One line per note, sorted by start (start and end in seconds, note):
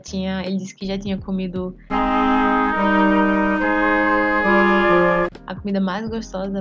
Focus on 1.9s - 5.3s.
1.90 2.74 G#3
1.90 2.73 C4
1.90 3.61 D#4
1.90 2.72 G#4
2.72 3.60 G3
2.72 4.44 D#4
2.72 3.57 A#4
3.59 4.43 G#3
3.59 5.29 G#4
3.59 4.42 C5
4.42 4.85 G3
4.42 5.29 F4
4.42 5.27 D5
4.88 5.29 F3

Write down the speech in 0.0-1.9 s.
tinha, ele disse que já tinha comido